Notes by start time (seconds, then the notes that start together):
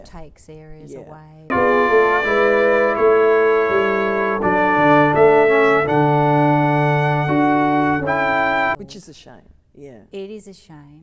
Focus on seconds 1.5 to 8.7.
1.50 B3 F4 G#4 D5
1.89 A3 A4
2.23 G#3 E4 B4
2.95 A3 A4 C#5
3.69 G3
4.42 F#3 D4 D5
4.77 D3
5.14 A3 E5
5.48 C#4
5.84 D3 D4 F#5
7.28 D4 F#4
7.98 C#4
8.06 E4 G5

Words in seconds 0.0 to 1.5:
takes areas yeah, away.